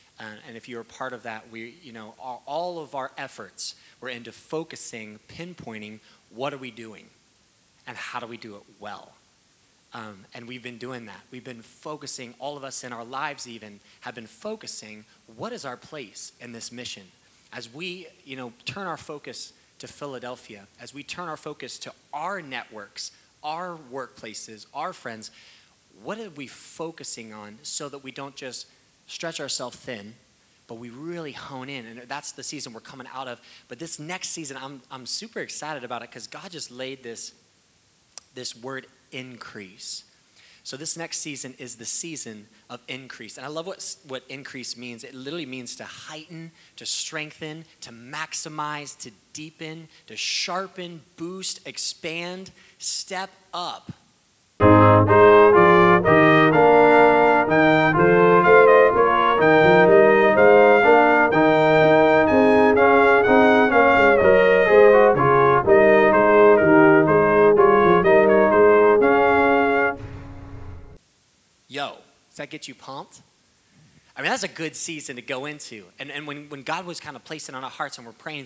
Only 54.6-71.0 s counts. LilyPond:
<<
  \new Staff \with { instrumentName = "trumpet" } { \time 4/4 \tempo 4 = 125 gis'4 c''4 d''4 dis''4 | f''2 g''4 c''4 | f''8 dis''8 cis''4 g''4 dis''4 | f''2 g''2 |
gis''4 f''4 fis''4 f''4 | dis''2 cis''4 dis''4 | c''4 ais'4 c''4 cis''4 | dis''8 cis''8 c''4 f''2 | }
  \new Staff \with { instrumentName = "horn" } { \time 4/4 dis'4 gis'2 ais'4~ | ais'2. a'4 | c''4 ais'2. | c''4 ais'2. |
gis'2. cis''4~ | cis''4 c''4 gis'4 ais'4 | gis'4 g'4 gis'2 | ais'4 gis'2. | }
  \new Staff \with { instrumentName = "trombone" } { \time 4/4 c'4 dis'4 f'4 g'4 | d'2 dis'4 f'4~ | f'2 dis'2~ | dis'4 d'4 dis'2~ |
dis'4 cis'4 dis'4 cis'4 | ais'4 gis'8 fis'8 f'4 dis'4~ | dis'2. f'4 | dis'2 cis'2 | }
  \new Staff \with { instrumentName = "tuba" } { \time 4/4 gis,4 gis4 f4 dis4 | ais2 dis4 f4 | a4 ais4 dis8 f8 g4 | gis4 ais4 dis4 dis'4 |
c'4 cis'4 c'4 ais8 gis8 | fis4 gis4 cis4 g4 | gis4 dis4 gis4 g8 f8 | g4 gis4 cis'2 | }
>>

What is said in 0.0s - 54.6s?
And, and if you're part of that, we, you know, all, all of our efforts were into focusing, pinpointing what are we doing and how do we do it well. Um, and we've been doing that. We've been focusing, all of us in our lives even have been focusing what is our place in this mission. As we, you know, turn our focus to Philadelphia, as we turn our focus to our networks, our workplaces, our friends, what are we focusing on so that we don't just stretch ourselves thin, but we really hone in. And that's the season we're coming out of. But this next season, I'm, I'm super excited about it because God just laid this, this word increase. So this next season is the season of increase. And I love what, what increase means. It literally means to heighten, to strengthen, to maximize, to deepen, to sharpen, boost, expand, step up.